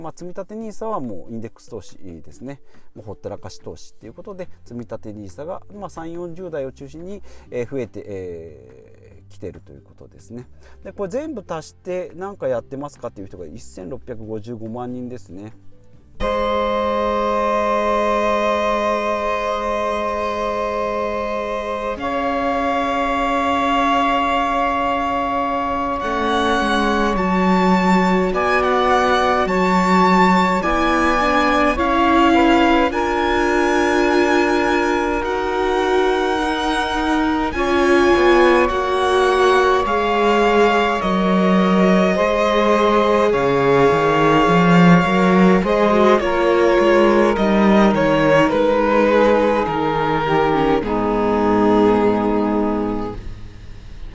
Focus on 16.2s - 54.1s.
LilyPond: <<
  \new Staff \with { instrumentName = "violin" } { \time 4/4 \tempo 4 = 52 dis''1~ | dis''4 f''2.~ | f''8 fis''4 a''4 gis''16 fis''8. a''8~ | a''8 gis''4 f''4 gis''4.~ |
gis''8 fis''2 gis''4 fis''8~ | fis''8 f''4 dis''2 f''8~ | f''4. dis''8 cis''4 dis''8 cis''8 | b'4 ais'4 gis'2 | }
  \new Staff \with { instrumentName = "saxophone" } { \time 4/4 c''1~ | c''4 cis''2.~ | cis''2~ cis''8 d''4 cis''8~ | cis''8 d''4 cis''8 b'8 ais'4.~ |
ais'2~ ais'8 cis''4.~ | cis''2~ cis''8 c''4 cis''8~ | cis''4. c''8 ais'2~ | ais'8 gis'4 g'8 dis'2 | }
  \new Staff \with { instrumentName = "viola" } { \time 4/4 gis'1~ | gis'1~ | gis'8 cis'4 fis'2~ fis'8~ | fis'8 e'8 d'8 e'4 f'4.~ |
f'8 fis'4 dis'4 f'4 fis'8~ | fis'8 gis'4 ais'4 gis'4.~ | gis'4 ais'8 gis'16 fis'16 f'4 dis'4~ | dis'4.~ dis'16 cis'16 b2 | }
  \new Staff \with { instrumentName = "cello" } { \time 4/4 gis1~ | gis4 cis'2.~ | cis'8 a8 gis8 fis4 b4 fis8~ | fis8 b4 cis'4 d'4.~ |
d'8 dis'2 cis'8 b8 ais8~ | ais8 gis4 fis4 gis4 cis8 | dis8 f8 fis8 gis8 ais8 gis8 g8 dis8 | gis4 dis4 gis,2 | }
>>